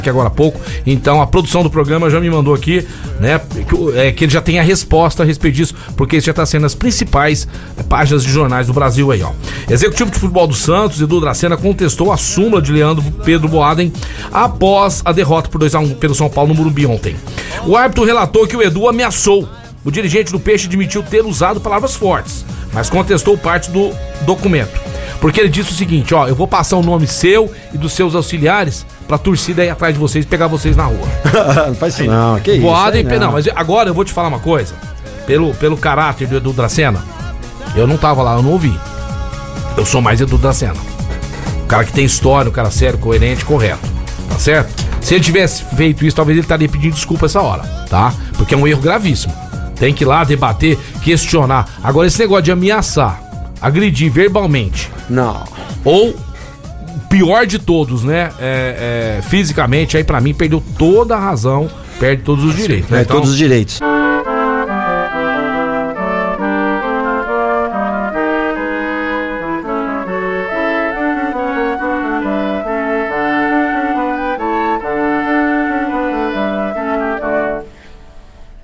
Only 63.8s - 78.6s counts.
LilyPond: <<
  \new Staff \with { instrumentName = "flute" } { \time 4/4 \tempo 4 = 139 a'8 b'8 c''4 d''4 e''4~ | e''4 d''4 ais'4 c''4 | d''4 dis''2 b'4~ | b'4. cis''2 e''8~ |
e''8 fis''2. e''8~ | e''4. fis''2~ fis''8 | g''8 a''4 fis''2~ fis''8~ | fis''4 e''2 d''4 | }
  \new Staff \with { instrumentName = "oboe" } { \time 4/4 fis'4 e'8 fis'8 g'2~ | g'4 a'4 g'4. f'8~ | f'4 dis'8 f'8 g'4 gis'4~ | gis'4. e'4 a'4.~ |
a'4. cis''4 fis'4 b'8~ | b'8 a'2. b'8~ | b'8 cis''4 a'2~ a'8 | b'2 a'8 g'8 fis'4 | }
  \new Staff \with { instrumentName = "clarinet" } { \time 4/4 d'4 c'4 b4 c'4~ | c'4 a4 d'4 c'4 | ais2 dis'2~ | dis'4 e'8 cis'4 fis'4 e'8~ |
e'8 d'4 cis'4 d'4.~ | d'8 cis'4 d'2~ d'8~ | d'8 e'4 d'2~ d'8~ | d'2 cis'4 a4 | }
  \new Staff \with { instrumentName = "bassoon" } { \time 4/4 d4 a4 g8 f8 e8 d8 | e4 fis4 g4 a4 | ais4 g4 dis4 gis4~ | gis4 e8 a8 gis8 fis4 cis8~ |
cis8 d'8 cis'8 b8 ais8 b8 a8 g8~ | g8 a4 d4 d'8 cis'8 b8~ | b8 a4 d4 d'4 cis'8 | b8 a8 g4 a4 d4 | }
>>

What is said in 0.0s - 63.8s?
aqui agora há pouco. Então a produção do programa já me mandou aqui, né, que, é, que ele já tem a resposta a respeito disso, porque isso já tá sendo nas principais é, páginas de jornais do Brasil aí, ó. Executivo de futebol do Santos, Edu Dracena, contestou a súmula de Leandro Pedro Boaden após a derrota por 2x1 pelo São Paulo no Morumbi ontem. O árbitro relatou que o Edu ameaçou o dirigente do Peixe admitiu ter usado palavras fortes, mas contestou parte do documento. Porque ele disse o seguinte: ó, eu vou passar o nome seu e dos seus auxiliares pra torcida ir atrás de vocês e pegar vocês na rua. não faz isso não, que isso. Voada aí e não. não, mas agora eu vou te falar uma coisa. Pelo, pelo caráter do Edu Dracena, eu não tava lá, eu não ouvi. Eu sou mais Edu Dracena. O cara que tem história, um cara sério, coerente, correto. Tá certo? Se ele tivesse feito isso, talvez ele estaria pedindo desculpa essa hora, tá? Porque é um erro gravíssimo. Tem que ir lá debater, questionar. Agora, esse negócio de ameaçar, agredir verbalmente. Não. Ou pior de todos, né? É, é, fisicamente, aí para mim perdeu toda a razão perde todos os direitos. Né? É, então, todos os direitos.